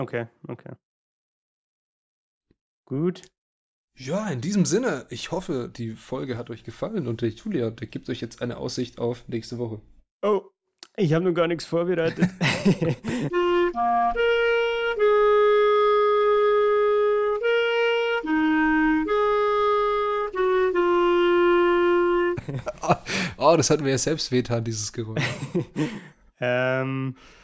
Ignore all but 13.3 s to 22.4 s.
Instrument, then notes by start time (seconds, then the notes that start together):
clarinet
13.30 F4
13.73 A#3
14.14 A#4
14.96 G#4
17.41 A#4
18.23 D#4
19.05 G#4
20.33 F#4
20.72 F4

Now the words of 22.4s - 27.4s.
Oh, das hatten wir ja selbst wehtan, dieses Geräusch. ähm,